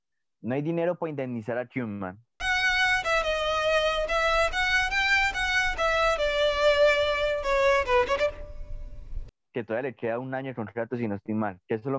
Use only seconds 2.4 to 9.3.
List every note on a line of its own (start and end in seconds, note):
2.40 3.03 F#5
3.03 3.23 E5
3.23 4.06 D#5
4.08 4.50 E5
4.52 4.90 F#5
4.90 5.32 G5
5.33 5.75 F#5
5.77 6.18 E5
6.18 7.43 D5
7.43 7.85 C#5
7.85 8.06 B4
8.07 8.18 C#5
8.19 8.29 D5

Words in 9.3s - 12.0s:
que todavía le queda un año de contrato si no estoy mal, que eso lo